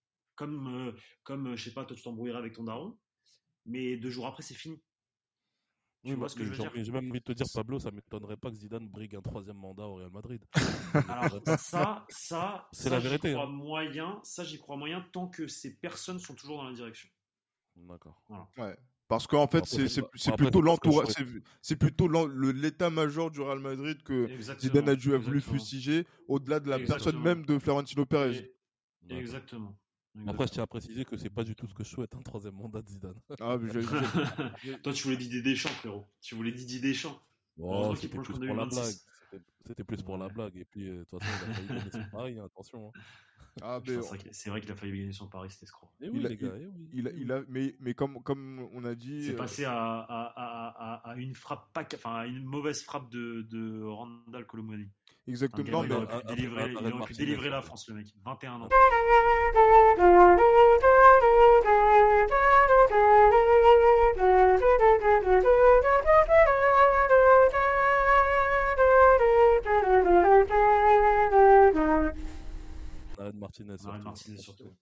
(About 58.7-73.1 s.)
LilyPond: \new Staff \with { instrumentName = "flute" } { \time 4/4 \tempo 4 = 143 c''8 ais'4. a'4 f'4 | ais'4 c''4 ais'4 gis'4~ | gis'8 cis''4 c''8 gis'4 ais'4~ | ais'4 fis'4 b'8 a'8 gis'8 fis'8 |
b'4 cis''8 dis''8 e''8 cis''4. | c''4 cis''2. | c''4 ais'4 gis'8 fis'8 f'8 g'8 | gis'2 g'4 dis'4 | }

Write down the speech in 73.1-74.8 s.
Arrête Martinez. Arrête Martinez, surtout.